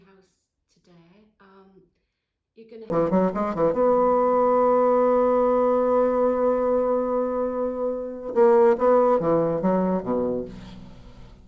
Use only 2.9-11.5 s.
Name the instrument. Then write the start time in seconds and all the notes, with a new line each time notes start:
bassoon
2.90 E3
3.10 F#3
3.34 G#3
3.54 E3
3.72 B3
8.34 A#3
8.78 B3
9.19 E3
9.61 F#3
10.02 B2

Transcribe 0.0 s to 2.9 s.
House today. Um, you're going to